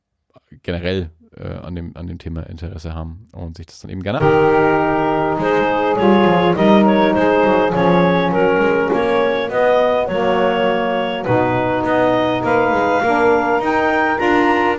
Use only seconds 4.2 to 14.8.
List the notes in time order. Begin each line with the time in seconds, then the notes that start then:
4.20 D#3 D#4 G4 A#4
5.37 G#3 G#4 C5
5.96 G3 F4 C#5
6.24 F3
6.55 G3 D#4 A#4 D#5
6.85 C#5
7.14 G#3 G#4 C5
7.44 F#3
7.71 F3 C#4 C#5
8.31 F#3 F#4 A#4
8.60 G#3
8.92 A#3 C#5
9.49 B3 D#5
10.07 F#3 A#3 C#5
11.24 B2 D#4 B4
11.83 B3 D#5
12.43 A#3 B4 F5
12.71 G#3
13.02 A#3 D4 A#4
13.59 D#4 G5
14.16 D4 F4 A#5